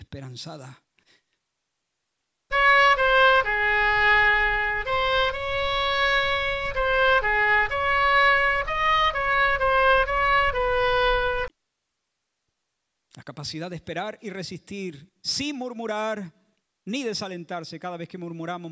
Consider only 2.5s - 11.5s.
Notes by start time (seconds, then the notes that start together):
2.51 C#5
2.97 C5
3.44 G#4
4.85 C5
5.32 C#5
6.75 C5
7.21 G#4
7.70 C#5
8.66 D#5
9.13 C#5
9.59 C5
10.06 C#5
10.53 B4